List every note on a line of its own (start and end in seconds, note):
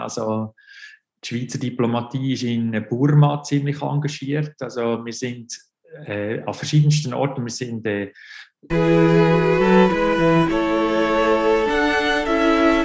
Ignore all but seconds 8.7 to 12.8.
8.70 9.59 E3
8.70 9.29 E4
8.70 9.59 G#4
8.70 10.46 B4
9.29 9.88 F#4
9.59 9.89 F#3
9.59 9.89 A4
9.88 10.18 G#3
9.88 11.65 E4
9.88 10.49 B4
10.18 10.47 E3
10.49 11.68 A3
10.49 12.84 A4
10.49 11.68 C#5
11.65 12.24 D4
11.65 12.26 D4
11.65 12.25 F#5
12.25 12.84 C#4
12.25 12.84 E4
12.25 12.84 E5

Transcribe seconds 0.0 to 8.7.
Also die Schweizer Diplomatie ist in Burma ziemlich engagiert. Also wir sind äh, an verschiedensten Orten. Wir sind äh,